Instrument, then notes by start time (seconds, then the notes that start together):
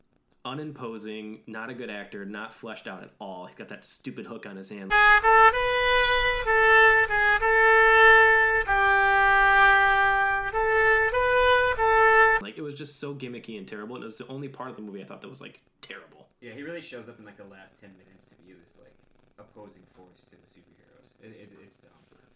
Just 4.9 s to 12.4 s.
oboe
4.90 G#4
5.22 A4
5.52 B4
6.45 A4
7.08 G#4
7.40 A4
8.66 G4
10.52 A4
11.12 B4
11.77 A4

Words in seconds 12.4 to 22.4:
Like it was just so gimmicky and terrible. And it was the only part of the movie I thought that was like terrible. Yeah, he really shows up in like the last ten minutes to be this like opposing force to the superheroes. It, it, it's dumb.